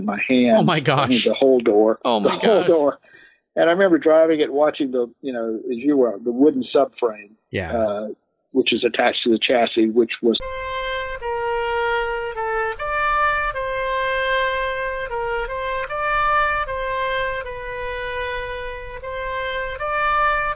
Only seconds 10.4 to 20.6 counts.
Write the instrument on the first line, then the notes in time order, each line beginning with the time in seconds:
oboe
10.40 C5
11.21 A#4
12.35 A4
12.78 D5
13.53 C5
15.09 A#4
15.48 C5
15.89 D5
16.66 C5
17.44 B4
19.02 C5
19.79 D5